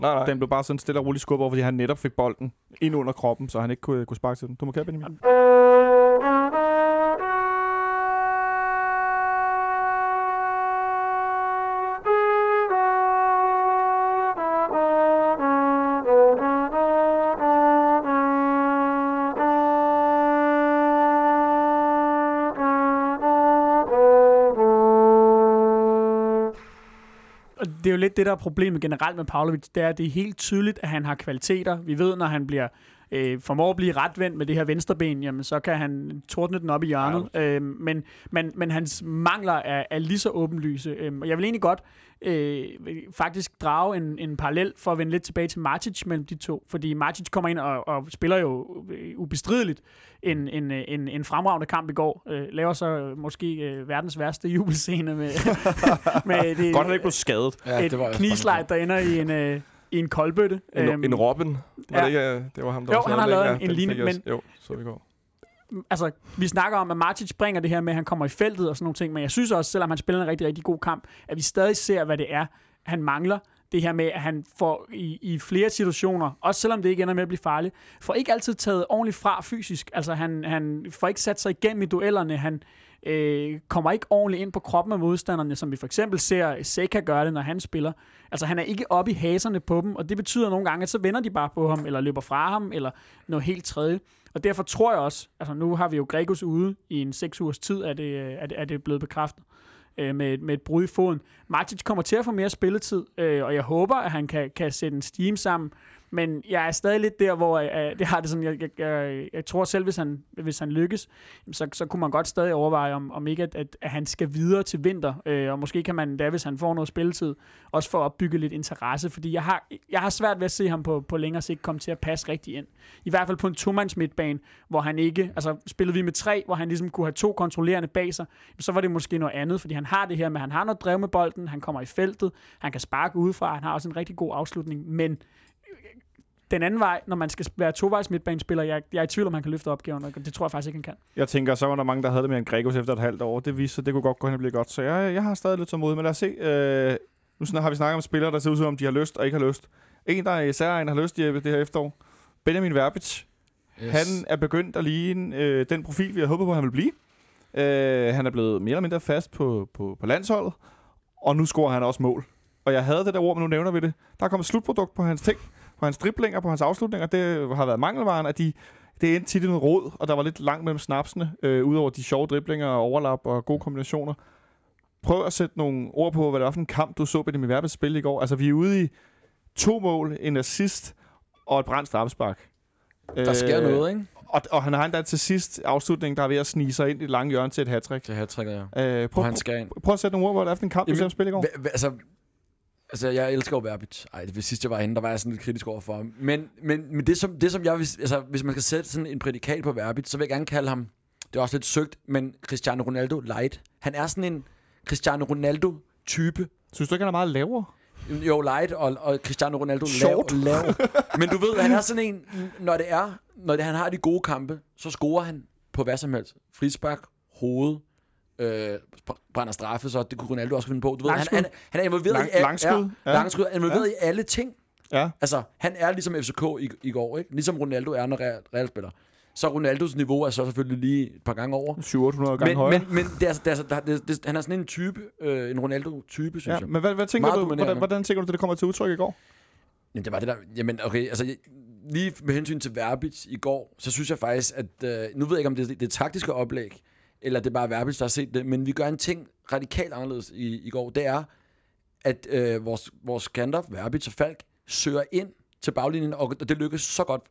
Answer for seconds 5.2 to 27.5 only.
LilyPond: \new Staff \with { instrumentName = "trombone" } { \time 4/4 \tempo 4 = 90 b4. cis'8 dis'4 fis'4~ | fis'1~ | fis'2~ fis'16 gis'4 fis'8.~ | fis'4.~ fis'16 e'8 dis'4 cis'8.~ |
cis'16 b8 cis'8 dis'4 d'4 cis'8.~ | cis'4~ cis'16 d'2~ d'8.~ | d'2 cis'4 d'4 | b4 a2. | }